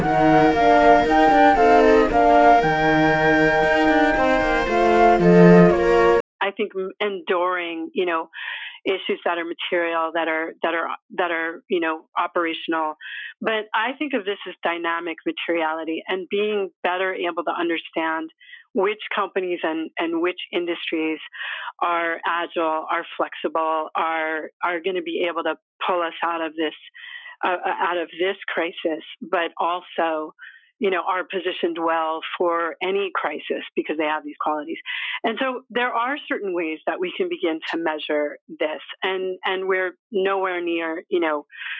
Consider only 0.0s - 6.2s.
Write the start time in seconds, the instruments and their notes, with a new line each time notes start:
0.00 cello D#3, horn D#4, viola A#4, flute F#5
0.52 cello A#3, horn D4, flute F5
1.05 cello D#4, horn D#4, flute G5
1.29 horn D4, cello D4
1.55 cello C4, horn D#4, viola A4, flute F5
1.83 flute D#5
2.08 cello A#3, horn D4, viola A#4, flute F5
2.59 cello D#3, horn D#4, flute G5
3.63 cello D#4
3.88 cello D4
4.17 cello C4, viola C5
4.40 cello A#3
4.66 cello A3, horn F4, flute F5
5.19 cello F3, viola A4, flute D#5
5.70 cello A#3, viola A#4, flute C#5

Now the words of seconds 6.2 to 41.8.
I think, enduring, you know, issues that are material, that are, that are, that are, you know, operational. But I think of this as dynamic materiality and being better able to understand which companies and, and which industries are agile, are flexible, are are going to be able to pull us out of this uh, out of this crisis, but also you know are positioned well for any crisis because they have these qualities. And so there are certain ways that we can begin to measure this. And and we're nowhere near you know